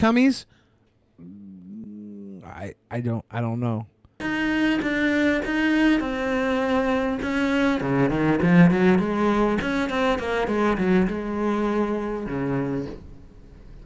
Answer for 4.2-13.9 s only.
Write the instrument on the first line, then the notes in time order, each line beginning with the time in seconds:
cello
4.20 D#4
4.82 D4
5.45 D#4
6.00 C4
7.22 C#4
7.80 C#3
8.09 D#3
8.42 F3
8.70 F#3
8.98 G#3
9.61 C#4
9.89 C4
10.18 A#3
10.47 G#3
10.77 F#3
11.07 G#3
12.26 C#3